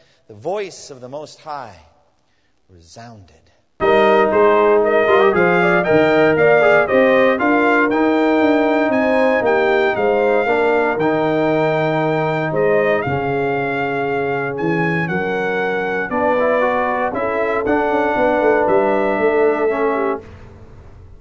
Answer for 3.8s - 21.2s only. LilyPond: <<
  \new Staff \with { instrumentName = "trumpet" } { \time 4/4 \tempo 4 = 117 dis''4 c''4 dis''4 f''4 | g''4 f''4 dis''4 f''4 | g''2 gis''4 g''4 | f''2 g''2~ |
g''4 dis''4 f''2~ | f''4 gis''4 fis''2 | d''2 e''4 fis''4~ | fis''4 e''2. | }
  \new Staff \with { instrumentName = "horn" } { \time 4/4 ais'4 gis'4 ais'4 c''8 d''8 | dis''4 d''4 c''4 ais'4~ | ais'2 c''4 g'4 | c''4 ais'2.~ |
ais'4 c''4 gis'2~ | gis'2 ais'2 | b'2 a'2 | b'2 a'4. g'8 | }
  \new Staff \with { instrumentName = "trombone" } { \time 4/4 dis'2~ dis'8 f'16 g'16 gis'4 | ais'4. gis'8 g'4 f'4 | dis'1~ | dis'4 d'4 dis'2~ |
dis'2 cis'2~ | cis'1 | d'8 e'8 fis'4 e'4 d'4~ | d'2. cis'4 | }
  \new Staff \with { instrumentName = "tuba" } { \time 4/4 g4 gis4. g8 f4 | dis4 ais4 c'4 d'4 | dis'4 d'4 c'4 ais4 | gis4 ais4 dis2~ |
dis4 gis4 cis2~ | cis4 e4 fis2 | b2 cis'4 d'8 cis'8 | b8 a8 g4 a2 | }
>>